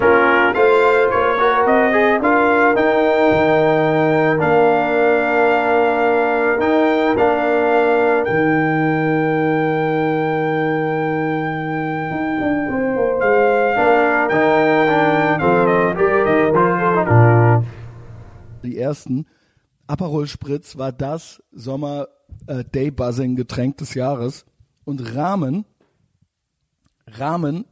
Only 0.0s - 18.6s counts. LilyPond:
<<
  \new Staff \with { instrumentName = "trumpet" } { \time 4/4 \tempo 4 = 109 ais'4 f''4 cis''4 dis''4 | f''4 g''2. | f''1 | g''4 f''2 g''4~ |
g''1~ | g''1 | f''2 g''2 | f''8 dis''8 d''8 dis''8 c''4 ais'4 | }
  \new Staff \with { instrumentName = "horn" } { \time 4/4 f'4 c''4. ais'4 gis'8 | ais'1~ | ais'1~ | ais'1~ |
ais'1~ | ais'2. c''4~ | c''4 ais'2. | a'4 ais'4. a'8 f'4 | }
  \new Staff \with { instrumentName = "trombone" } { \time 4/4 cis'4 f'4. fis'4 gis'8 | f'4 dis'2. | d'1 | dis'4 d'2 dis'4~ |
dis'1~ | dis'1~ | dis'4 d'4 dis'4 d'4 | c'4 g'4 f'8. dis'16 d'4 | }
  \new Staff \with { instrumentName = "tuba" } { \time 4/4 ais4 a4 ais4 c'4 | d'4 dis'4 dis2 | ais1 | dis'4 ais2 dis4~ |
dis1~ | dis2 dis'8 d'8 c'8 ais8 | gis4 ais4 dis2 | f4 g8 dis8 f4 ais,4 | }
>>